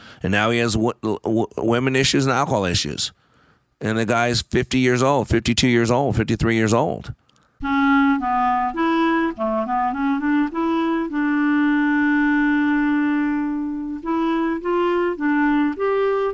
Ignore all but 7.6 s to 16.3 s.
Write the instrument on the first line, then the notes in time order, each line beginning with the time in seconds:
clarinet
7.62 C#4
8.19 B3
8.74 E4
9.37 A3
9.66 B3
9.92 C#4
10.19 D4
10.51 E4
11.09 D4
14.02 E4
14.61 F4
15.16 D4
15.76 G4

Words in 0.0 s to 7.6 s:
And now he has w- w- women issues and alcohol issues. And the guy's 50 years old, 52 years old, 53 years old.